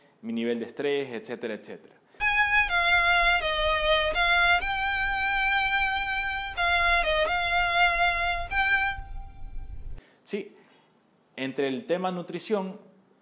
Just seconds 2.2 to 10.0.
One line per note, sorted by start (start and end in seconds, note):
2.20 2.68 G#5
2.68 3.41 F5
3.41 4.13 D#5
4.14 4.60 F5
4.60 6.54 G5
6.57 7.03 F5
7.03 7.27 D#5
7.27 8.48 F5
8.50 8.99 G5